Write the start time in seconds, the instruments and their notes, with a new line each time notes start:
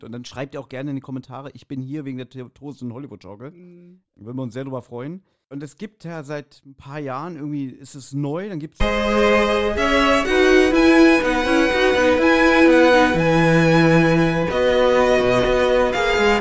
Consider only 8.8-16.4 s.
8.80 cello G#3, viola G#4, violin C5 D#5
9.76 cello C#4, violin C#5 E5
10.24 cello D#4, viola F#4, violin B4 F#5
10.71 cello E4, viola E4, violin G#5
11.21 cello B3, viola D#4, violin F#5
11.45 cello C#4, viola E4
11.72 cello D#4, viola F#4
11.94 cello B3, viola D#4
12.17 cello E4, viola E4, violin G#5
12.66 cello B3, violin F#5
12.92 viola D#4
13.13 cello E3, viola E4, violin G#5
14.50 cello B3, viola F#4, violin D#5
15.19 cello B2
15.45 cello B3
15.92 cello A#3, viola G#4, violin F5
16.17 cello G#3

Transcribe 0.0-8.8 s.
Und dann schreibt ihr auch gerne in die Kommentare, ich bin hier wegen der Toast in Hollywood-Schaukel. Mhm. Würden wir uns sehr drüber freuen. Und es gibt ja seit ein paar Jahren irgendwie, ist es neu, dann gibt es